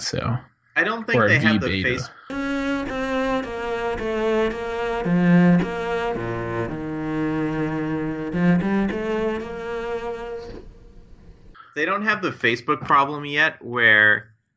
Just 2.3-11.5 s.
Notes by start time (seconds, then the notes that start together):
2.30 C#4
2.89 C4
3.43 A#3
3.98 A3
4.51 A#3
5.04 F3
5.62 A#3
6.15 A#2
6.68 D#3
8.32 F3
8.61 G3
8.91 A3
9.40 A#3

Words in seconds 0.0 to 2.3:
So I don't think they have the face.